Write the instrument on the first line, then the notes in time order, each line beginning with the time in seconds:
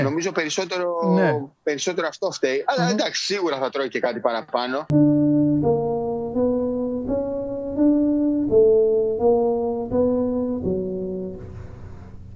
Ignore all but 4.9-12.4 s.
tuba
4.90 D4
5.63 A#3
6.34 B3
7.08 C#4
7.76 D4
8.49 A3
9.19 A#3
9.90 B3
10.64 F#3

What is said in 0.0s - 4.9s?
Νομίζω περισσότερο, Ναι. περισσότερο αυτό φταίει. Αλλά εντάξει, σίγουρα θα τρώει και κάτι παραπάνω.